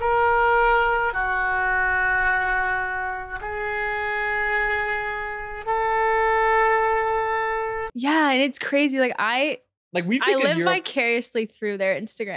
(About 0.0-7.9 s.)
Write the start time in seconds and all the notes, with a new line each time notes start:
0.00 A#4
1.13 F#4
3.41 G#4
5.66 A4